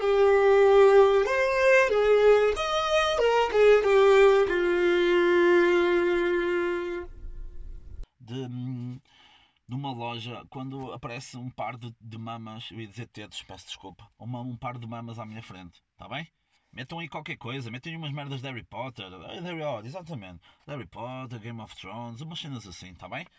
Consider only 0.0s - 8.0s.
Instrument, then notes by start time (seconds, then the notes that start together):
violin
0.00 G4
1.26 C5
1.89 G#4
2.56 D#5
3.18 A#4
3.52 G#4
3.83 G4
4.48 F4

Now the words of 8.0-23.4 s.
de, numa loja quando aparece um par de, de mamas, eu ia dizer tetos, peço desculpa, uma, um par de mamas à minha frente, está bem? Metam aí qualquer coisa, metam aí umas merdas de Harry Potter, Harry Potter, exatamente, Harry Potter, Game of Thrones, umas cenas assim, está bem?